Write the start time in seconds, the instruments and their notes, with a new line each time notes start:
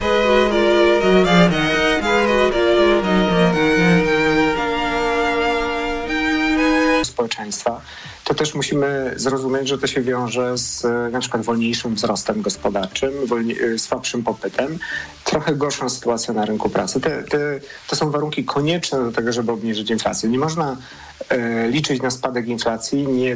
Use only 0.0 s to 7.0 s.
0.00 cello G#3, viola G#4, violin B4 D#5
0.24 viola F#4
0.49 viola F4, violin A#4 D5
1.00 cello F#3, viola F#4, violin D#5
1.24 cello F3, viola G#4, violin D5 F5
1.49 cello D#3, viola A#4, violin D#5 F#5
1.74 cello D#4
2.00 cello G#3, viola G#4, violin B4 F5
2.26 viola F#4, violin D#5
2.51 cello A#3, viola F4, violin A#4 D5
2.77 cello G#3
3.02 cello F#3, viola D#4, violin D#5
3.29 cello F3, viola A#3
3.52 cello D#3, viola D#4, violin F#5
3.77 cello F3
4.02 cello D#3, violin G5
4.55 cello A#3, viola D4, violin F5
6.04 viola D#4, cello D#4, violin G5
6.55 violin B4 G#5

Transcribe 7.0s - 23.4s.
społeczeństwa, to też musimy zrozumieć, że to się wiąże z na przykład wolniejszym wzrostem gospodarczym, wolni- słabszym popytem, trochę gorszą sytuacją na rynku pracy. Te, te, to są warunki konieczne do tego, żeby obniżyć inflację. Nie można e, liczyć na spadek inflacji, nie